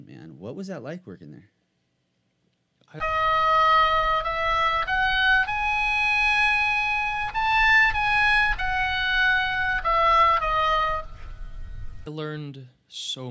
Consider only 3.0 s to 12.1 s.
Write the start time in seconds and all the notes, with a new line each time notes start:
3.00 D#5
4.23 E5
4.87 F#5
5.47 G#5
7.34 A5
7.93 G#5
8.58 F#5
9.83 E5
10.40 D#5